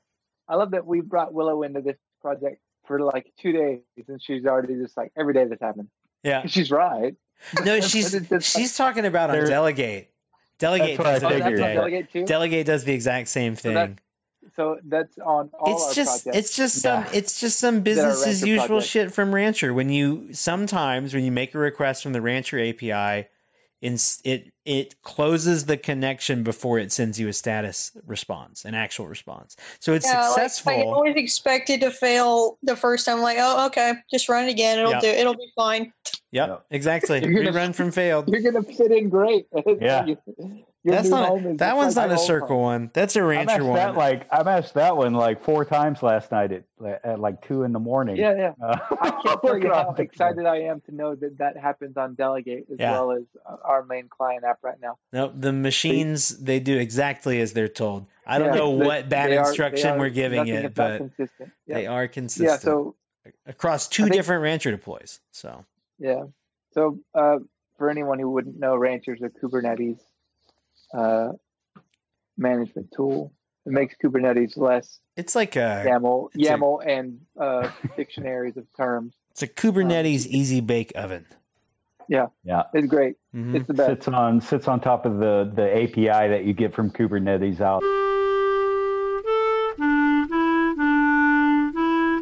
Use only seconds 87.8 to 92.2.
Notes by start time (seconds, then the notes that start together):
87.80 G4
89.24 A4
89.78 D4
90.28 E4
90.75 D4
91.72 E4